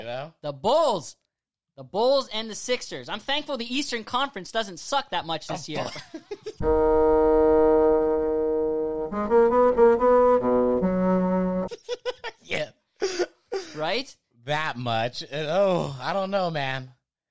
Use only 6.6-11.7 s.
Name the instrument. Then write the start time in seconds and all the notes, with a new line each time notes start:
bassoon
6.61 D#3
9.10 G#3
9.28 A#3
9.49 B3
9.75 A#3
9.97 B3
10.39 B2
10.80 F#3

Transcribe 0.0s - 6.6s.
You know? The Bulls. The Bulls and the Sixers. I'm thankful the Eastern Conference doesn't suck that much this oh, year,